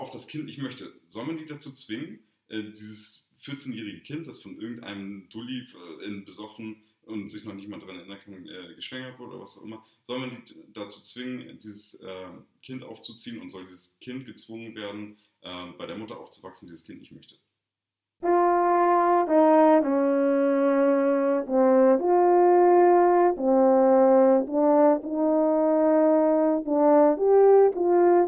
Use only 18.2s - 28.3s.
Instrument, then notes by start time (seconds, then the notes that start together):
horn
18.22 F4
19.27 D#4
19.82 C#4
21.47 C4
21.99 F4
23.37 C4
24.47 D4
25.03 D#4
26.65 D4
27.17 G4
27.75 F4